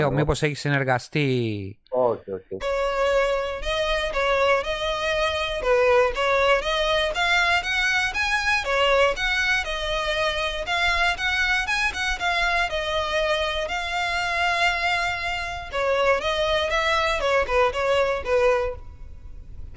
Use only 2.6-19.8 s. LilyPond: \new Staff \with { instrumentName = "violin" } { \time 4/4 \tempo 4 = 119 cis''2 dis''4 cis''4 | dis''2 b'4 cis''4 | dis''4 f''4 fis''4 gis''4 | cis''4 fis''4 dis''2 |
f''4 fis''4 gis''8 fis''8 f''4 | dis''2 f''2~ | f''2 cis''4 dis''4 | e''4 cis''8 b'8 cis''4 b'4 | }